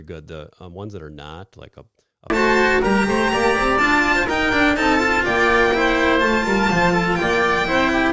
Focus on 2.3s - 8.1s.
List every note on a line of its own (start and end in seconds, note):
2.30 2.78 A3
2.30 2.82 F#4
2.30 2.81 C5
2.30 2.80 A5
2.81 3.07 G3
2.81 3.79 G4
2.81 3.05 A#4
2.81 3.77 A#5
3.07 3.32 A3
3.07 3.32 C5
3.32 3.57 A#3
3.32 4.15 D5
3.57 3.78 C4
3.77 4.26 D4
3.77 4.27 F4
3.77 4.26 A5
4.15 4.26 C5
4.26 4.52 D#4
4.26 4.74 A#4
4.26 4.76 G5
4.52 4.76 D4
4.52 4.77 D4
4.76 5.25 C4
4.76 4.99 D#4
4.76 5.24 A4
4.76 5.24 A5
4.99 5.71 F4
5.24 6.22 A#3
5.24 5.72 D5
5.24 6.19 G5
5.74 6.20 E4
5.74 6.45 C5
6.19 6.45 A3
6.19 7.65 F4
6.19 7.15 A5
6.45 6.69 G3
6.45 6.70 A#4
6.70 7.19 F3
6.70 6.92 C5
6.92 7.17 A4
7.15 7.67 A#3
7.15 7.67 D5
7.15 8.11 G5
7.65 8.13 C4
7.65 8.13 E4
7.65 7.91 C5
7.92 8.13 G4